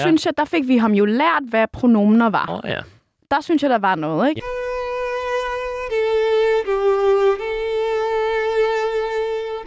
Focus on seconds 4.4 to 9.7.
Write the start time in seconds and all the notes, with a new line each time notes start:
4.40 B4
5.89 A4
6.65 G4
7.38 A4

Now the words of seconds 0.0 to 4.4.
synes jeg, der fik vi ham jo lært, hvad pronomener var. Oh, ja. der synes jeg, der var noget. Ikke?